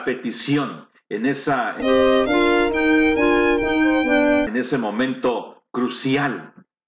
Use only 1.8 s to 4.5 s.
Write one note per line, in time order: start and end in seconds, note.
1.80 2.24 C4
1.80 2.28 G4
1.80 2.26 C5
1.80 2.26 D#5
2.26 2.69 D4
2.26 2.71 F4
2.26 3.82 A#4
2.26 2.70 F5
2.69 3.14 D#4
2.69 3.15 D#4
2.69 3.16 G5
3.16 3.60 D4
3.16 3.60 F4
3.16 3.57 G#5
3.57 4.04 D#4
3.57 4.03 D#4
3.57 4.46 G5
3.83 4.05 C5
4.03 4.47 B3
4.03 4.47 D4
4.03 4.47 D5